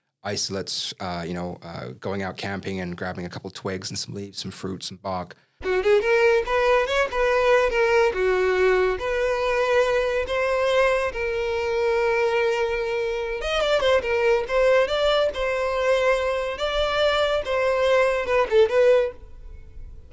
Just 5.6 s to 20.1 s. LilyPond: \new Staff \with { instrumentName = "violin" } { \time 4/4 \tempo 4 = 142 fis'8 gis'8 ais'4 b'4 cis''8 b'8~ | b'4 ais'4 fis'2 | b'2. c''4~ | c''4 ais'2.~ |
ais'2~ ais'8 dis''8 d''8 c''8 | ais'4 c''4 d''4 c''4~ | c''2 d''2 | c''2 b'8 a'8 b'4 | }